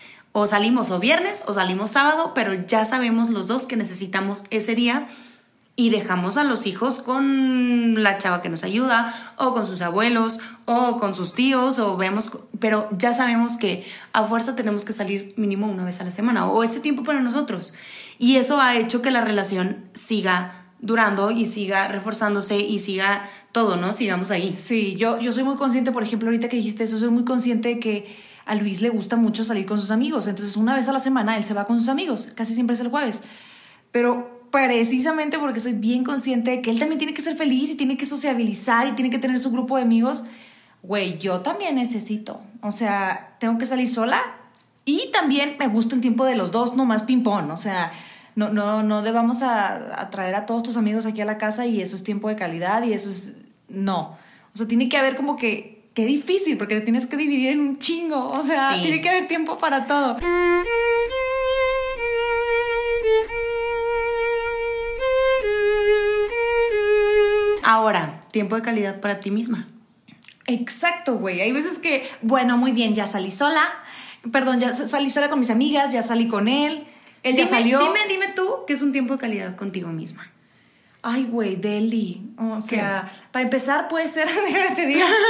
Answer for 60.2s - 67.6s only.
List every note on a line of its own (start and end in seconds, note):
60.22 60.64 F4
60.64 61.08 A#4
61.09 61.96 C5
61.96 63.02 A#4
63.02 63.24 A4
63.28 64.98 A#4
64.98 65.42 C5
65.42 66.28 G#4
66.30 66.71 A#4
66.71 67.58 G#4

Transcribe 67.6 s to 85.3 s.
Ahora, tiempo de calidad para ti misma. Exacto, güey. Hay veces que, bueno, muy bien, ya salí sola. Perdón, ya salí sola con mis amigas, ya salí con él. Él ya Dime, salió. dime, dime tú qué es un tiempo de calidad contigo misma. Ay, güey, Deli. O sea, para empezar puede ser, déjame te diga.